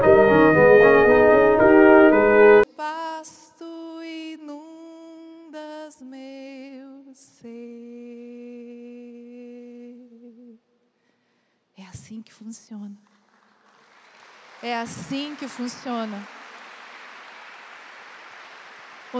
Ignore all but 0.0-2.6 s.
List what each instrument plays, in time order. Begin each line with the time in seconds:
0.00 tuba G3, trombone D#4, horn A#4, trumpet D#5
0.27 tuba D#3, trombone C#4
0.53 tuba G#3, trombone B3, horn G#4
0.80 tuba A#3, trombone C#4
1.04 tuba B3, trombone D#4
1.32 tuba C#4
1.58 tuba D#4, horn G4, trumpet A#4
2.11 tuba G#3, horn G#4, trumpet B4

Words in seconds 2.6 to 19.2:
pasto inundas meu ser. É assim que funciona. É assim que funciona. O